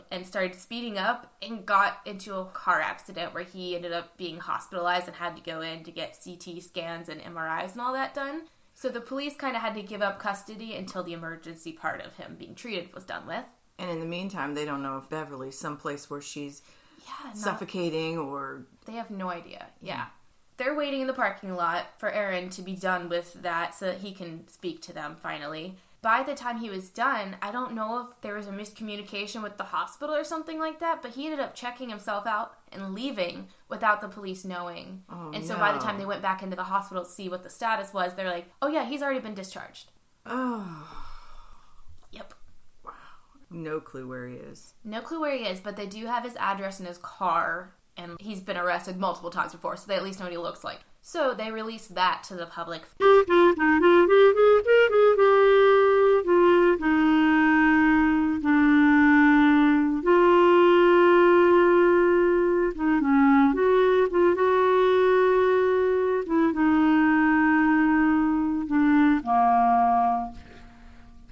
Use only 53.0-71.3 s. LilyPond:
\new Staff \with { instrumentName = "clarinet" } { \time 4/4 \tempo 4 = 111 g'8 f'8 dis'8 f'8 g'8 gis'8 ais'8 gis'8 | g'2 f'4 dis'4~ | dis'2 d'2~ | d'4 f'2.~ |
f'2 dis'8 cis'4 fis'8~ | fis'8 f'8 fis'2.~ | fis'8 e'8 dis'2.~ | dis'4 d'4 ais2 | }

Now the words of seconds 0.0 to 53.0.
and started speeding up and got into a car accident where he ended up being hospitalized and had to go in to get CT scans and MRIs and all that done. So the police kind of had to give up custody until the emergency part of him being treated was done with. And in the meantime, they don't know if Beverly's someplace where she's Yeah, not- suffocating or. They have no idea. Yeah. They're waiting in the parking lot for Aaron to be done with that so that he can speak to them finally. By the time he was done, I don't know if there was a miscommunication with the hospital or something like that, but he ended up checking himself out and leaving without the police knowing. Oh, and so by the time they went back into the hospital to see what the status was, they're like, oh yeah, he's already been discharged. Oh, Yep. Wow. No clue where he is. No clue where he is, but they do have his address in his car and he's been arrested multiple times before, so they at least know what he looks like. So they released that to the public.